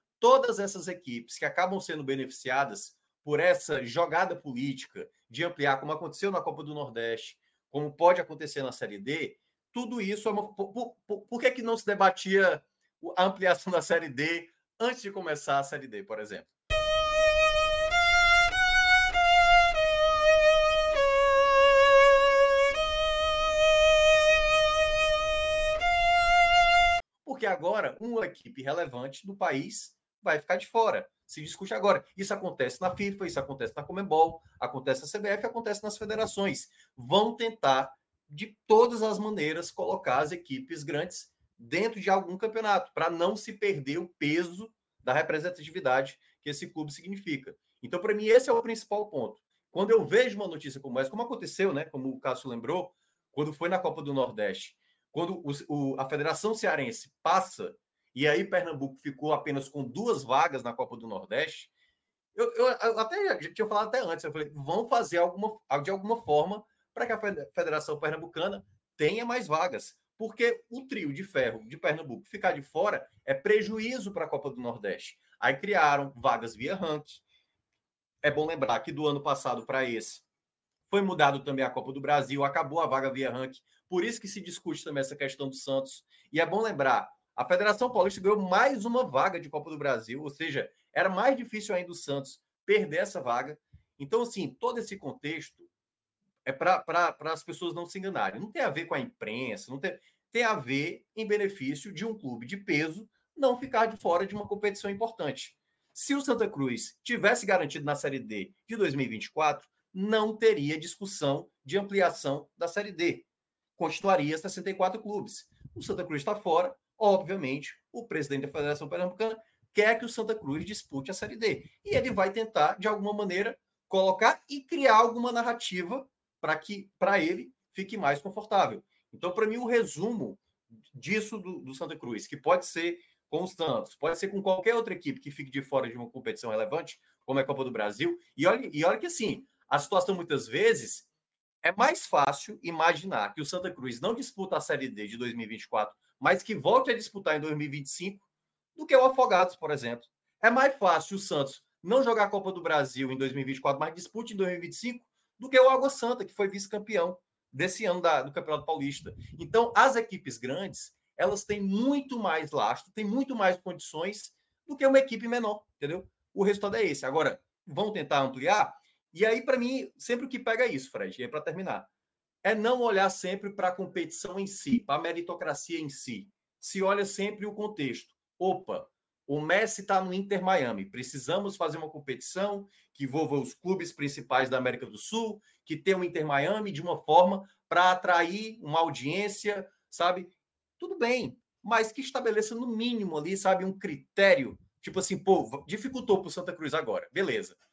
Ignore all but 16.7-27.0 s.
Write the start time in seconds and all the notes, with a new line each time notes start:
16.70 D#5
17.90 F5
18.51 F#5
19.13 F5
19.74 D#5
20.95 C#5
22.74 D#5
25.80 F5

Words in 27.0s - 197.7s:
Porque agora uma equipe relevante do país vai ficar de fora. Se discute agora. Isso acontece na FIFA, isso acontece na Comembol, acontece na CBF, acontece nas federações. Vão tentar, de todas as maneiras, colocar as equipes grandes dentro de algum campeonato, para não se perder o peso da representatividade que esse clube significa. Então, para mim, esse é o principal ponto. Quando eu vejo uma notícia como essa, como aconteceu, né? Como o Cássio lembrou, quando foi na Copa do Nordeste, quando o, o, a Federação Cearense passa e aí Pernambuco ficou apenas com duas vagas na Copa do Nordeste, eu, eu, eu até tinha falado até antes, eu falei, vão fazer alguma, de alguma forma para que a Federação Pernambucana tenha mais vagas. Porque o trio de ferro de Pernambuco ficar de fora é prejuízo para a Copa do Nordeste. Aí criaram vagas via ranking, é bom lembrar que do ano passado para esse foi mudado também a Copa do Brasil, acabou a vaga via ranking. Por isso que se discute também essa questão do Santos. E é bom lembrar, a Federação Paulista ganhou mais uma vaga de Copa do Brasil, ou seja, era mais difícil ainda o Santos perder essa vaga. Então, assim, todo esse contexto é para as pessoas não se enganarem. Não tem a ver com a imprensa, não tem, tem a ver em benefício de um clube de peso não ficar de fora de uma competição importante. Se o Santa Cruz tivesse garantido na Série D de 2024, não teria discussão de ampliação da Série D. Continuaria 64 clubes. O Santa Cruz está fora, obviamente, o presidente da Federação Pernambucana quer que o Santa Cruz dispute a Série D. E ele vai tentar, de alguma maneira, colocar e criar alguma narrativa para que para ele fique mais confortável. Então, para mim, o resumo disso do, do Santa Cruz, que pode ser com o Santos, pode ser com qualquer outra equipe que fique de fora de uma competição relevante, como é a Copa do Brasil. E olha, e olha que assim, a situação muitas vezes é mais fácil imaginar que o Santa Cruz não disputa a Série D de 2024, mas que volte a disputar em 2025, do que o Afogados, por exemplo. É mais fácil o Santos não jogar a Copa do Brasil em 2024, mas dispute em 2025, do que o Água Santa, que foi vice-campeão desse ano da, do Campeonato Paulista. Então, as equipes grandes, elas têm muito mais lastro, têm muito mais condições do que uma equipe menor, entendeu? O resultado é esse. Agora, vão tentar ampliar? E aí, para mim, sempre o que pega é isso, Fred, e é para terminar, é não olhar sempre para a competição em si, para a meritocracia em si. Se olha sempre o contexto. Opa, o Messi está no Inter Miami. Precisamos fazer uma competição que envolva os clubes principais da América do Sul, que tenha o Inter Miami de uma forma para atrair uma audiência, sabe? Tudo bem, mas que estabeleça no mínimo ali, sabe, um critério. Tipo assim, pô, dificultou para o Santa Cruz agora, beleza.